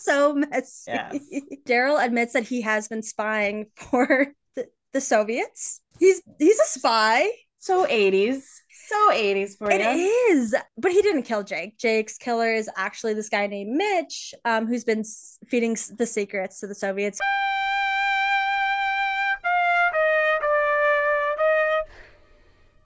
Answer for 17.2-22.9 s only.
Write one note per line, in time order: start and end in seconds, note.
17.20 19.38 G5
19.43 19.92 F5
19.92 20.40 D#5
20.41 21.37 D5
21.37 21.85 D#5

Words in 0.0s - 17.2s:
so messy. Yes. Daryl admits that he has been spying for the, the Soviets. He's he's a spy. So 80s so 80s for it you. It is. But he didn't kill Jake. Jake's killer is actually this guy named Mitch, um, who's been feeding the secrets to the Soviets.